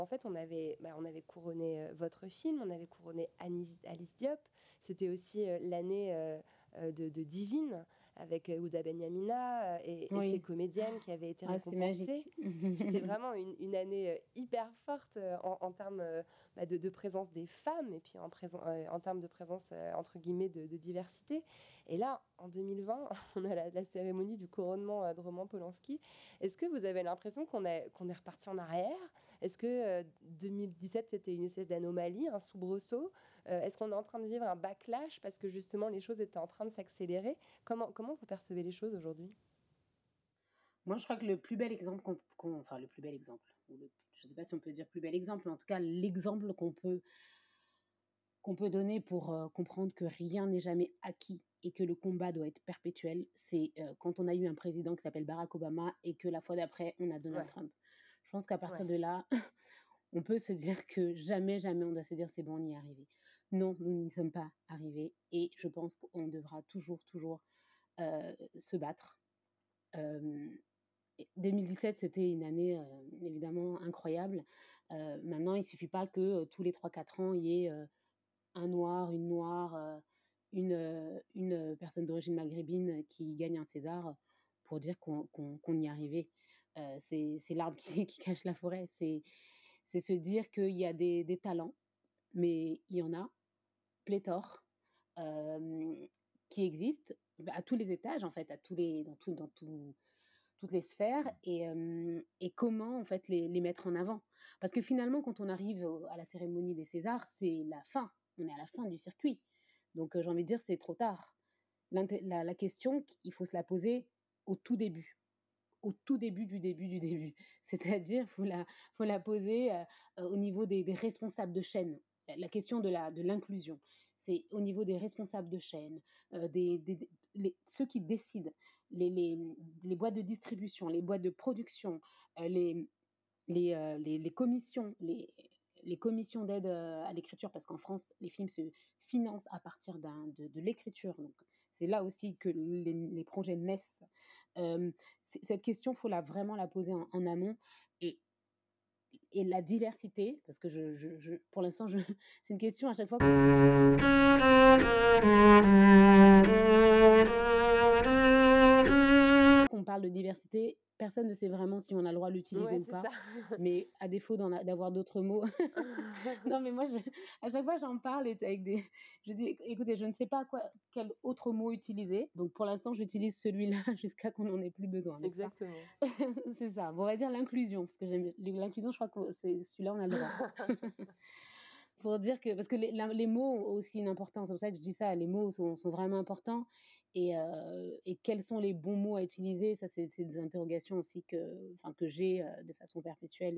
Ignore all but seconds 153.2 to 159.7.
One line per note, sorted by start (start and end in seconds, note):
153.20 153.99 C#3
154.01 154.39 C#4
154.39 154.80 C4
154.81 155.22 A#3
155.22 155.63 G#3
155.63 156.44 G3
156.46 157.25 A3
157.25 158.04 A#3
158.04 158.85 C4
158.88 159.67 C#4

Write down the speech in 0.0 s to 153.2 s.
en fait on avait, bah, on avait couronné euh, votre film, on avait couronné Alice Diop. C'était aussi euh, l'année euh, de, Divine avec Ouda Benyamina et, ses comédiennes qui avaient été ah, récompensées. C'était vraiment une, année hyper forte en, termes bah, de, présence des femmes et puis en, en termes de présence entre guillemets de, diversité. Et là, en 2020, on a la, cérémonie du couronnement de Roman Polanski. Est-ce que vous avez l'impression qu'on qu'on est reparti en arrière? Est-ce que 2017 c'était une espèce d'anomalie, un soubresaut? Euh, Est-ce qu'on est en train de vivre un backlash parce que justement les choses étaient en train de s'accélérer comment, comment vous percevez les choses aujourd'hui? Moi, je crois que le plus bel exemple qu'on, enfin le plus bel exemple, je ne sais pas si on peut dire plus bel exemple, mais en tout cas l'exemple qu'on peut qu'on peut donner pour euh, comprendre que rien n'est jamais acquis et que le combat doit être perpétuel, c'est euh, quand on a eu un président qui s'appelle Barack Obama et que la fois d'après, on a Donald Trump. Je pense qu'à partir de là, on peut se dire que jamais, jamais on doit se dire c'est bon, on y est arrivé. Non, nous n'y sommes pas arrivés et je pense qu'on devra toujours, toujours euh, se battre. 2017, c'était une année euh, évidemment incroyable. Euh, maintenant, il ne suffit pas que tous les 3-4 ans, il y ait un noir, une noire, une, une personne d'origine maghrébine qui gagne un César pour dire qu'on y est arrivé. c'est l'arbre qui, cache la forêt. C'est c'est se dire qu'il y a des, des, talents, mais il y en a pléthore qui existent à tous les étages, en fait, à tous les, dans, tout, dans tout, toutes les sphères, et, et comment, en fait, les, les, mettre en avant. Parce que finalement, quand on arrive à la cérémonie des Césars, c'est la fin. On est à la fin du circuit. Donc, j'ai envie de dire, c'est trop tard. La, la, question, il faut se la poser au tout début au tout début du début du début. C'est-à-dire, faut la, faut la poser euh, au niveau des, responsables de chaîne. La question de la de l'inclusion, c'est au niveau des responsables de chaîne, euh, des, ceux qui décident, les, les, les, boîtes de distribution, les boîtes de production, euh, les, les, les, commissions, les, les commissions d'aide à l'écriture, parce qu'en France, les films se financent à partir de, de l'écriture. Donc, c'est là aussi que les, projets naissent. cette question, faut la vraiment la poser en, amont et et la diversité, parce que je, pour l'instant, c'est une question à chaque fois